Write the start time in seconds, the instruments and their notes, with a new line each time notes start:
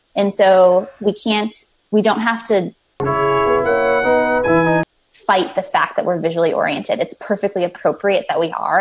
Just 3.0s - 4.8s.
3.00 tuba C#3, trombone E4, horn G#4, trumpet C#5
3.45 tuba B3
3.64 tuba A#3, horn C#5, trumpet F#5
4.03 tuba B3, trombone D#4, horn B4
4.43 tuba E3, trombone E4, trumpet G#5
4.65 trombone D#4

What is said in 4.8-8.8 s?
fight the fact that we're visually oriented. It's perfectly appropriate that we are.